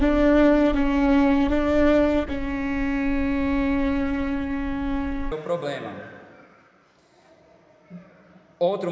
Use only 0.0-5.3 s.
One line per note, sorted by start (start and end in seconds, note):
0.00 0.74 D4
0.74 1.49 C#4
1.49 2.25 D4
2.28 5.32 C#4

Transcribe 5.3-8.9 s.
o problema. Outro